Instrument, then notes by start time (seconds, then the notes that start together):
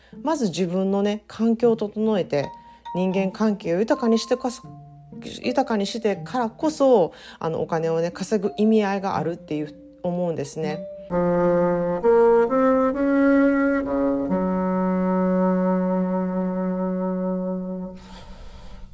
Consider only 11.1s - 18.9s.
bassoon
11.10 F3
12.01 A#3
12.48 C4
12.93 C#4
13.84 C#3
14.28 F#3